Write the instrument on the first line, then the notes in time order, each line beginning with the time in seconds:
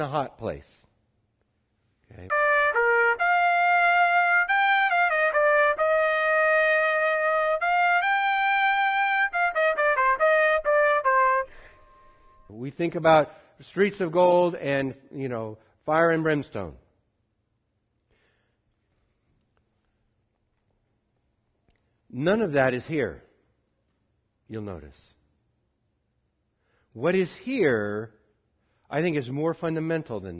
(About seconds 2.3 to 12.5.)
trumpet
2.30 D5
2.74 A#4
3.18 F5
4.48 G5
4.90 F5
5.10 D#5
5.32 D5
5.77 D#5
7.60 F5
8.01 G5
9.32 F5
9.54 D#5
9.76 D5
9.96 C5
10.19 D#5
10.64 D5
11.04 C5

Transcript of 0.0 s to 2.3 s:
a hot place okay